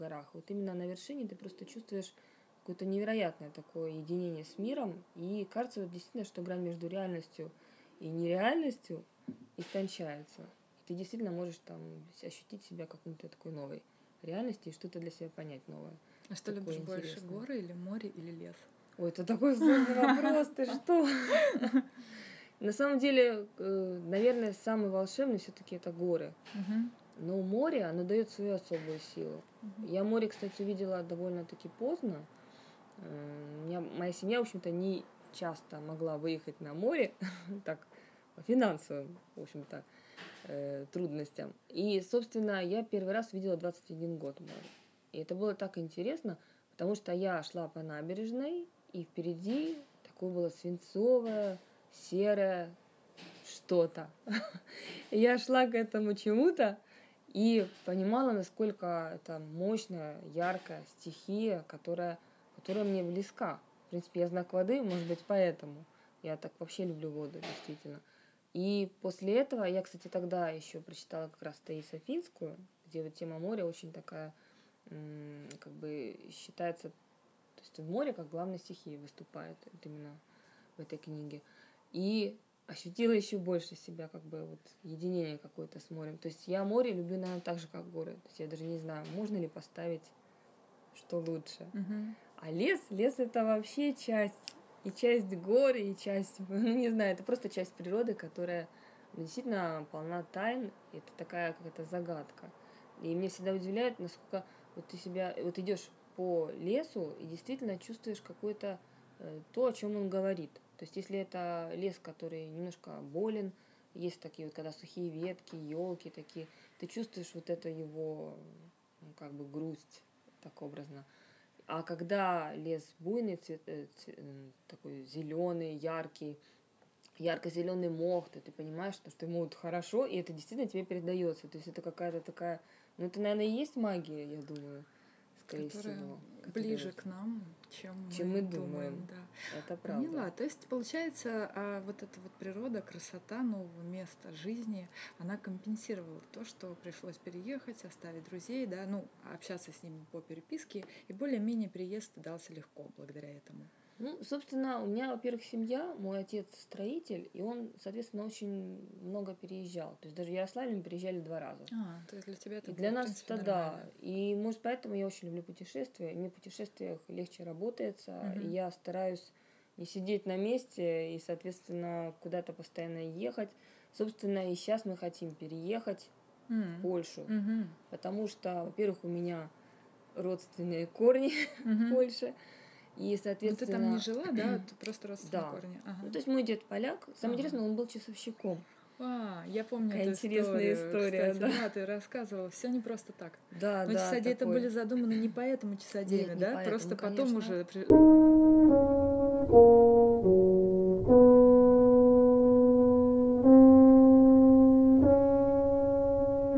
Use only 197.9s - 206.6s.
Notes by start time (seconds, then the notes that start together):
197.90 D#4
198.68 C#4
199.51 A#3
200.22 F#3
201.07 B3
203.43 C4
205.02 C#4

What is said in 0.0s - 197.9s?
горах, вот именно на вершине ты просто чувствуешь какое-то невероятное такое единение с миром, и кажется вот действительно, что грань между реальностью и нереальностью истончается. И ты действительно можешь там ощутить себя какой-то такой новой реальности и что-то для себя понять новое. А что любишь больше, горы или море или лес? Ой, это такой сложный вопрос, ты что? На самом деле, э, наверное, самый волшебный все-таки это горы. Но море, оно дает свою особую силу. Я море, кстати, увидела довольно-таки поздно. Э, меня, моя семья, в общем-то, не часто могла выехать на море, так, по финансовым, в общем-то, э, трудностям. И, собственно, я первый раз видела 21 год море. И это было так интересно, потому что я шла по набережной, и впереди такое было свинцовое, серое что-то. Я шла к этому чему-то и понимала, насколько это мощная, яркая стихия, которая, которая мне близка. В принципе, я знак воды, может быть, поэтому. Я так вообще люблю воду, действительно. И после этого, я, кстати, тогда еще прочитала как раз Таисию Финскую, где вот тема моря очень такая как бы считается, то есть в море как главной стихии выступает вот именно в этой книге. И ощутила еще больше себя, как бы вот единение какое-то с морем. То есть я море люблю, наверное, так же, как горы. То есть я даже не знаю, можно ли поставить что лучше. Угу. А лес, лес это вообще часть, и часть гор, и часть, ну не знаю, это просто часть природы, которая действительно полна тайн, это такая какая-то загадка. И мне всегда удивляет, насколько вот ты себя, вот идешь по лесу и действительно чувствуешь какое-то э, то, о чем он говорит. То есть, если это лес, который немножко болен, есть такие вот, когда сухие ветки, елки такие, ты чувствуешь вот это его, ну, как бы грусть, так образно. А когда лес буйный, цвет, э, цвет, такой зеленый, яркий, ярко-зеленый мох, то ты понимаешь, что, что ему вот хорошо, и это действительно тебе передается. То есть это какая-то такая ну, это, наверное, и есть магия, я думаю, скорее которая всего. Ближе к нам, чем, чем мы, думаем. думаем. Да. Это правда. Поняла. То есть, получается, а вот эта вот природа, красота нового места жизни, она компенсировала то, что пришлось переехать, оставить друзей, да, ну, общаться с ними по переписке, и более-менее переезд дался легко благодаря этому. Ну, собственно, у меня, во-первых, семья, мой отец строитель, и он, соответственно, очень много переезжал. То есть даже в Ярославле мы переезжали два раза. А, то есть для тебя это и Для нас это да. И, может, поэтому я очень люблю путешествия. Мне в путешествиях легче работается, угу. и я стараюсь не сидеть на месте и, соответственно, куда-то постоянно ехать. Собственно, и сейчас мы хотим переехать mm. в Польшу, mm-hmm. потому что, во-первых, у меня родственные корни mm-hmm. в Польше. И, соответственно... Ну, ты там не жила, да? Ты просто родственные да. корни. Ага. Ну, то есть мой дед поляк. Самое ага. интересное, он был часовщиком. А, я помню Какая эту интересная историю, история, кстати, да. да, ты рассказывала, все не просто так. Да, Но да. часодеи это были задуманы не поэтому часодеями, Нет, да? Поэтому, просто конечно. потом уже